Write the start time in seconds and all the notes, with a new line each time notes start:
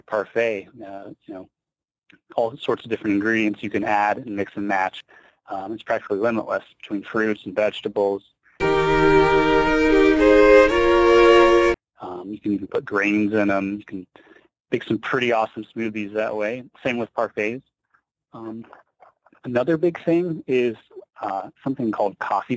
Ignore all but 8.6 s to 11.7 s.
8.60 D#3 D#4 G4 A#4
9.66 D#4 A#4
9.90 G4
10.17 G#4 C5
10.69 A#3 F4 A#4 C#5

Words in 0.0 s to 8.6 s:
parfait. Uh, you know, all sorts of different ingredients you can add and mix and match. Um, it's practically limitless between fruits and vegetables.